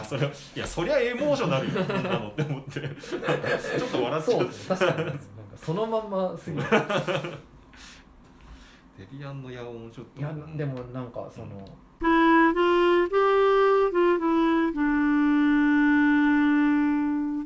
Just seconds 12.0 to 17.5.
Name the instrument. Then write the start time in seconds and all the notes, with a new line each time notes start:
clarinet
12.01 E4
12.53 F4
13.10 G4
13.91 F4
14.18 E4
14.73 D4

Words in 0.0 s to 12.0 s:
それは。いやそりゃエモーショナルよ。こんなのって思って。ちょっと笑っちゃそううです確かに。なんかそのまんますぎるデビアンの野音ちょっと。いやでもなんかその